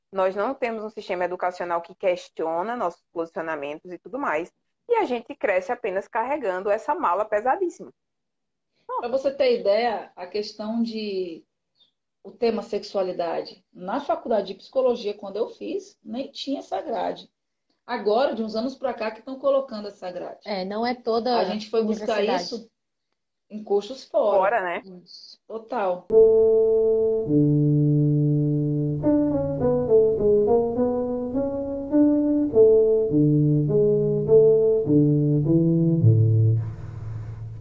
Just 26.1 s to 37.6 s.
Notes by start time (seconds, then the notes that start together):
26.10 A3
27.26 D3
29.03 D4
29.30 C#4
29.60 B3
29.88 A3
30.18 G#3
30.47 A#3
30.75 B3
31.33 C#4
31.90 D4
32.53 A3
33.10 D3
33.68 G#3
34.27 A3
34.86 D3
35.45 E3
36.01 A2